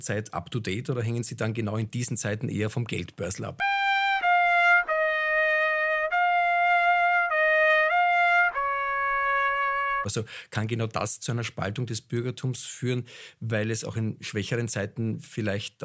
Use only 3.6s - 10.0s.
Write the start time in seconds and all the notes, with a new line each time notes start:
3.60 G5
4.21 F5
4.87 D#5
6.11 F5
7.30 D#5
7.89 F5
8.54 C#5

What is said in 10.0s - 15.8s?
Also kann genau das zu einer Spaltung des Bürgertums führen, weil es auch in schwächeren Zeiten vielleicht